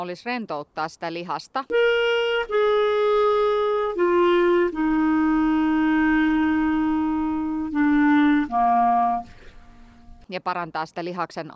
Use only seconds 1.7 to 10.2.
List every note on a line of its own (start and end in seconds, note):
1.70 2.45 A#4
2.49 3.95 G#4
3.95 4.70 F4
4.71 7.71 D#4
7.71 8.46 D4
8.47 9.22 A#3